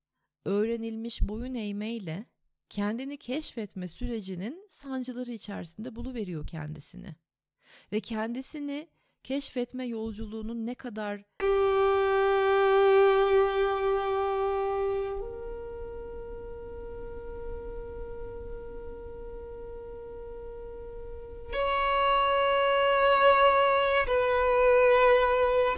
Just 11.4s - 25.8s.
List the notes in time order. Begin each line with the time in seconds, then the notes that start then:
11.40 G4
15.20 A#4
21.53 C#5
24.06 B4